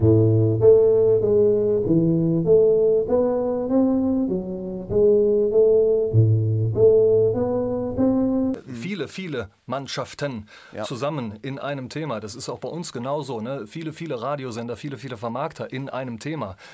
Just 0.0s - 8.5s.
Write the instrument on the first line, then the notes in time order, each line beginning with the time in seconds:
tuba
0.00 A2
0.60 A3
1.21 G#3
1.85 E3
2.45 A3
3.08 B3
3.69 C4
4.28 F#3
4.90 G#3
5.51 A3
6.12 A2
6.75 A3
7.34 B3
7.97 C4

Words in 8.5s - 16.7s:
Mhm. Viele, viele Mannschaften ja. zusammen in einem Thema. Das ist auch bei uns genauso. Ne? Viele, viele Radiosender, viele, viele Vermarkter in einem Thema